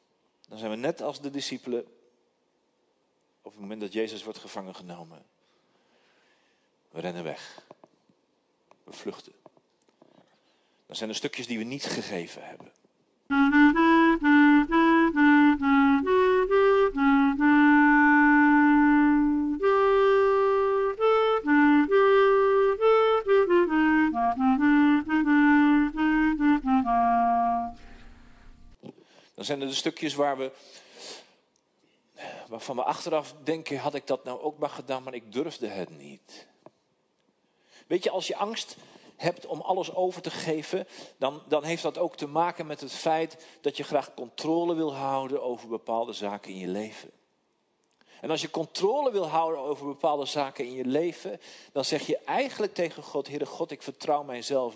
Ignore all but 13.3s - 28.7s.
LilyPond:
\new Staff \with { instrumentName = "clarinet" } { \time 4/4 \tempo 4 = 133 cis'8 d'8 e'4 d'4 e'4 | d'4 cis'4 fis'4 g'4 | cis'4 d'2.~ | d'2 g'2~ |
g'4 a'4 d'4 g'4~ | g'4 a'4 g'8 f'8 dis'4 | ais8 c'8 d'4 dis'8 d'4. | dis'4 d'8 c'8 ais2 | }